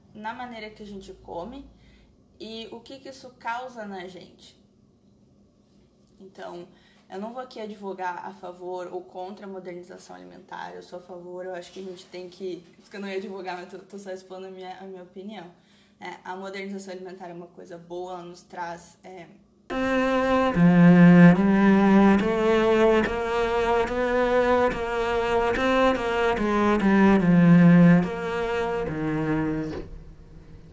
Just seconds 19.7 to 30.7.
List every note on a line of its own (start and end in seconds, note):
19.70 20.53 C4
20.55 21.36 F3
21.36 22.19 G3
22.20 23.03 A3
23.06 23.88 A#3
23.88 24.71 B3
24.72 25.55 A#3
25.56 25.95 C4
25.95 26.37 A#3
26.38 26.79 G#3
26.81 27.20 G3
27.20 28.03 F3
28.03 28.86 A#3
28.88 29.72 D#3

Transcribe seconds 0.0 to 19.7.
na maneira que a gente come e o que, que isso causa na gente. Então, eu não vou aqui advogar a favor ou contra a modernização alimentar, eu sou a favor, eu acho que a gente tem que. Porque eu não ia advogar, mas tô, tô só expondo a minha, a minha opinião. É, a modernização alimentar é uma coisa boa, ela nos traz é,